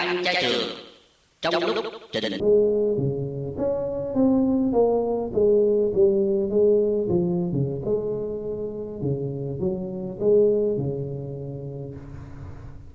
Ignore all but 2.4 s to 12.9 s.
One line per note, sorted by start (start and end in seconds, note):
2.40 2.97 G#3
2.97 3.56 C#3
3.57 4.14 C#4
4.14 4.72 C4
4.72 5.31 A#3
5.33 5.92 G#3
5.94 6.49 G3
6.49 7.08 G#3
7.08 7.52 F3
7.52 7.81 C#3
7.85 9.01 G#3
9.01 9.59 C#3
9.59 10.18 F#3
10.19 10.77 G#3
10.77 11.95 C#3